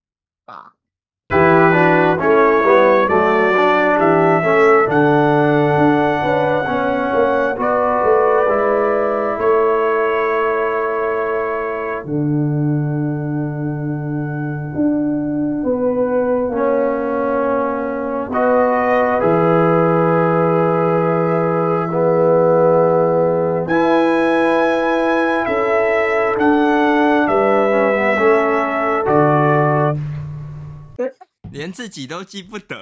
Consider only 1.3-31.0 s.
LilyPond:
<<
  \new Staff \with { instrumentName = "trumpet" } { \time 4/4 \tempo 4 = 67 b'4 cis''4 d''4 e''4 | fis''2. d''4~ | d''4 cis''2. | fis''1~ |
fis''2. dis''4 | e''1~ | e''4 gis''2 e''4 | fis''4 e''2 d''4 | }
  \new Staff \with { instrumentName = "horn" } { \time 4/4 g'8 fis'8 e'4 fis'4 g'8 a'8~ | a'4. b'8 cis''4 b'4~ | b'4 a'2.~ | a'1 |
b'4 cis''2 b'4~ | b'2. gis'4~ | gis'4 b'2 a'4~ | a'4 b'4 a'2 | }
  \new Staff \with { instrumentName = "trombone" } { \time 4/4 e'8 d'8 cis'8 b8 a8 d'4 cis'8 | d'2 cis'4 fis'4 | e'1 | d'1~ |
d'4 cis'2 fis'4 | gis'2. b4~ | b4 e'2. | d'4. cis'16 b16 cis'4 fis'4 | }
  \new Staff \with { instrumentName = "tuba" } { \time 4/4 e4 a8 g8 fis4 e8 a8 | d4 d'8 cis'8 b8 ais8 b8 a8 | gis4 a2. | d2. d'4 |
b4 ais2 b4 | e1~ | e4 e'2 cis'4 | d'4 g4 a4 d4 | }
>>